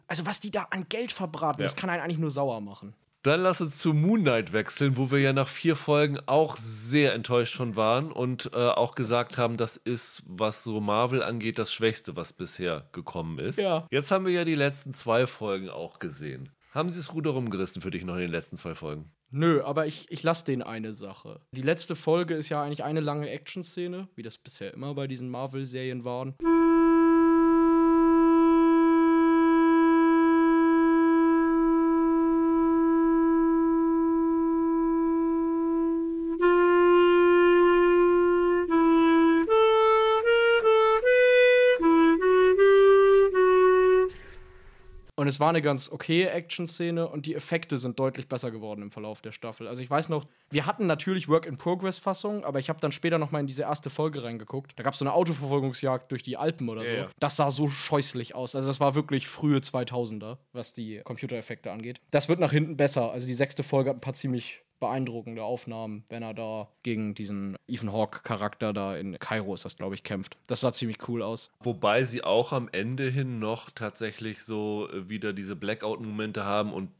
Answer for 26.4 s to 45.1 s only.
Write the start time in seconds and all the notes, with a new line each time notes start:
26.40 E4
36.39 F4
38.68 E4
39.46 A4
40.23 A#4
40.62 A4
41.02 B4
41.79 E4
42.17 F#4
42.55 G4
43.31 F#4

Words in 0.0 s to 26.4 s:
Also was die da an Geld verbraten, Ja. das kann einen eigentlich nur sauer machen. Dann lass uns zu Moon Knight wechseln, wo wir ja nach vier Folgen auch sehr enttäuscht von waren und äh, auch gesagt haben, das ist, was so Marvel angeht, das Schwächste, was bisher gekommen ist. Ja. Jetzt haben wir ja die letzten zwei Folgen auch gesehen. Haben sie das Ruder rumgerissen für dich noch in den letzten zwei Folgen? Nö, aber ich, ich lasse denen eine Sache. Die letzte Folge ist ja eigentlich eine lange Action-Szene, wie das bisher immer bei diesen Marvel-Serien waren.